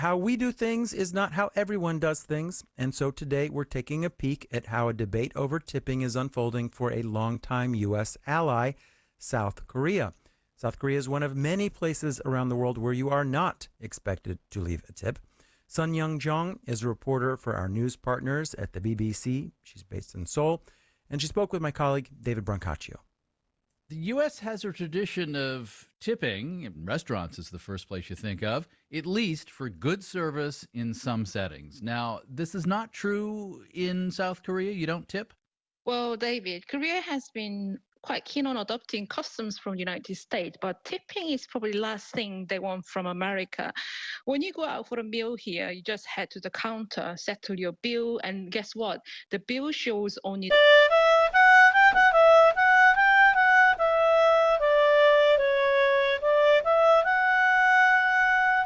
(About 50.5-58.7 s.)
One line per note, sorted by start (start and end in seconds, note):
50.50 50.89 D5
50.89 51.30 E5
51.32 51.72 F#5
51.72 51.93 G5
51.93 52.12 F#5
52.12 52.53 E5
52.55 52.95 F#5
52.95 53.34 G5
53.34 53.75 F#5
53.78 54.59 E5
54.59 55.38 D5
55.38 56.19 C#5
56.21 56.62 D5
56.63 57.04 E5
57.04 58.65 F#5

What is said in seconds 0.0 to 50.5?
how we do things is not how everyone does things. And so today, we're taking a peek at how a debate over tipping is unfolding for a longtime US ally, South Korea. South Korea is one of many places around the world where you are not expected to leave a tip. Sun Young Jong is a reporter for our news partners at the BBC. She's based in Seoul, and she spoke with my colleague, David Brancaccio. The U.S. has a tradition of tipping. Restaurants is the first place you think of, at least for good service in some settings. Now, this is not true in South Korea. You don't tip? Well, David, Korea has been quite keen on adopting customs from the United States, but tipping is probably the last thing they want from America. When you go out for a meal here, you just head to the counter, settle your bill, and guess what? The bill shows only